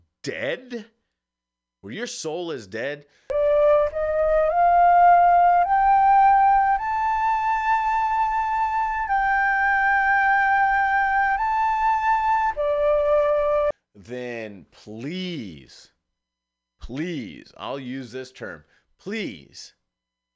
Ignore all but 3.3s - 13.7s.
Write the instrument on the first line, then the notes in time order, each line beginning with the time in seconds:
flute
3.30 D5
3.91 D#5
4.50 F5
5.63 G5
6.78 A5
9.07 G5
11.37 A5
12.56 D5